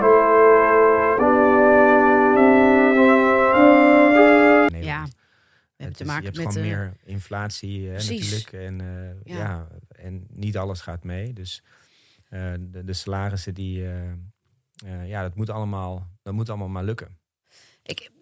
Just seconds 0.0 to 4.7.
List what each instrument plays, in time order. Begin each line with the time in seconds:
0.00 tuba A3, trombone E4, horn A4, trumpet C5
1.17 tuba B3, trombone D4, horn G4, trumpet D5
2.35 tuba C4, trumpet E5
2.95 trombone C4
3.53 tuba D4, horn D5, trumpet F5
4.15 trombone G#4